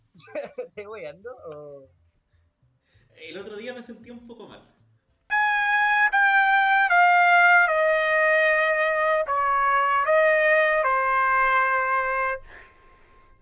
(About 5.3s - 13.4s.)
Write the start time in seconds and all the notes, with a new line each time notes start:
5.30 G#5
6.11 G5
6.89 F5
7.67 D#5
9.27 C#5
10.05 D#5
10.83 C5